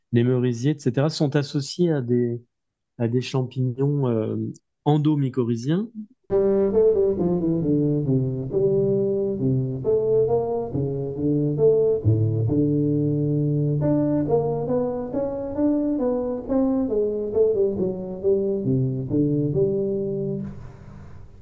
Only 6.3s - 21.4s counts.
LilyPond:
\new Staff \with { instrumentName = "tuba" } { \time 4/4 \tempo 4 = 136 g4 a8 g8 f8 e8 d4 | c4 g2 c4 | a4 ais4 cis4 d4 | a4 a,4 d2~ |
d4 d'4 ais4 b4 | cis'4 d'4 b4 c'4 | gis4 a8 g8 fis4 g4 | c4 d4 g2 | }